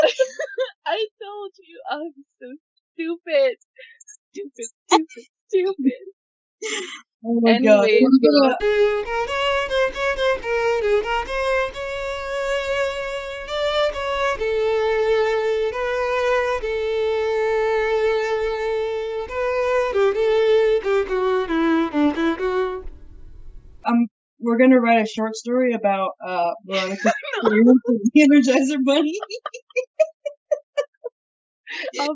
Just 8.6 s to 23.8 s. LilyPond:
\new Staff \with { instrumentName = "violin" } { \time 4/4 \tempo 4 = 135 gis'4 ais'8 cis''4 c''8 cis''8 c''8 | ais'4 gis'8 ais'8 c''4 cis''4~ | cis''2. d''4 | cis''4 a'2. |
b'2 a'2~ | a'1 | b'4. g'8 a'4. g'8 | fis'4 e'4 d'8 e'8 fis'4 | }